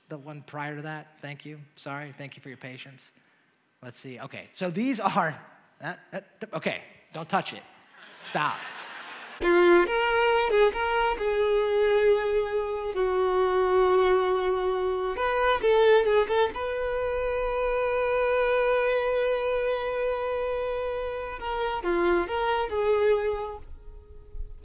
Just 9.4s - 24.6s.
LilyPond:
\new Staff \with { instrumentName = "violin" } { \time 4/4 \tempo 4 = 135 f'4 ais'4. gis'8 ais'4 | gis'1 | fis'1~ | fis'4 b'4 a'4 gis'8 a'8 |
b'1~ | b'1~ | b'2. ais'4 | f'4 ais'4 gis'2 | }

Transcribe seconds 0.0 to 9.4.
The one prior to that. Thank you. Sorry. Thank you for your patience. Let's see. Okay, so these are, that, okay, don't touch it. Stop.